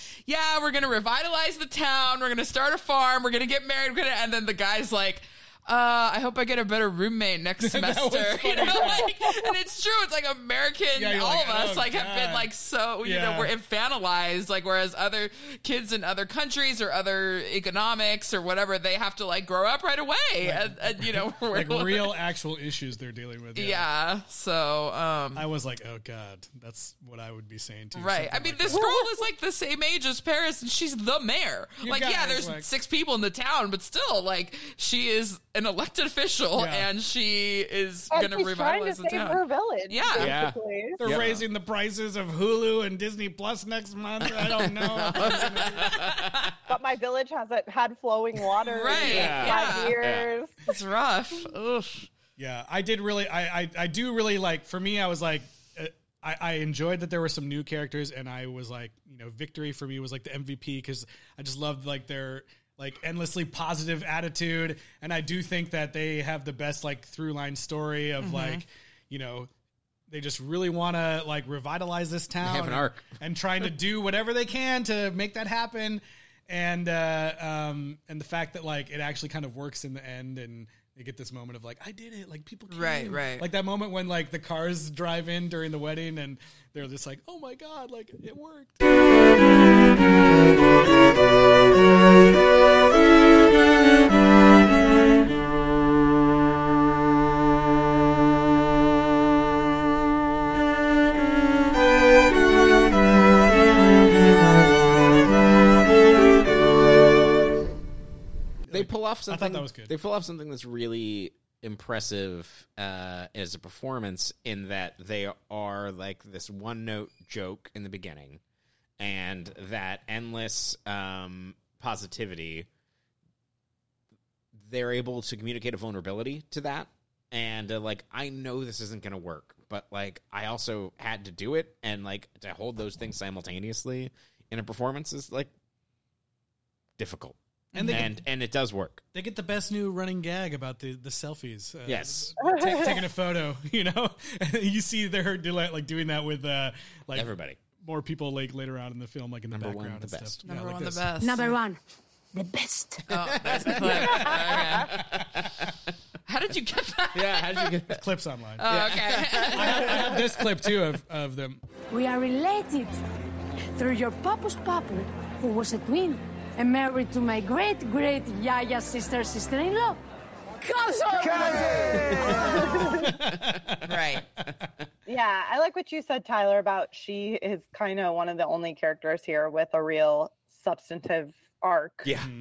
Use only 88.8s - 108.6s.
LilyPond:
<<
  \new Staff \with { instrumentName = "violin" } { \time 4/4 \tempo 4 = 102 b'2 ais'4 b'8 cis''8 | d''4 cis''4 d''4 e''4 | fis''4 e''2 fis''4~ | fis''1~ |
fis''1~ | fis''2 g''4 fis''4 | e''2 fis''2 | e''2 d''2 | }
  \new Staff \with { instrumentName = "violin" } { \time 4/4 fis'4 e'4 fis'4. ais'8 | b'4 ais'4 b'4 a'4~ | a'4 b'4 a'2~ | a'1~ |
a'1~ | a'2 b'4 fis'4 | b'4 a'2~ a'8 b'16 cis''16 | b'4 a'8 g'8 fis'2 | }
  \new Staff \with { instrumentName = "viola" } { \time 4/4 d'4 cis'8 b8 cis'4 d'8 e'8 | fis'2. e'4 | d'8 cis'8 d'4 cis'4 d'4~ | d'1~ |
d'1~ | d'1~ | d'4 cis'4 d'2~ | d'4 cis'4 a2 | }
  \new Staff \with { instrumentName = "cello" } { \time 4/4 b8 a8 g4 fis8 e8 d8 cis8 | b,4 fis4 b4 cis'4 | d'4 g4 a4 d4~ | d1~ |
d1 | d'4 cis'4 b4 a4 | g4 a8 g8 fis8 e8 d4 | g4 a4 d2 | }
>>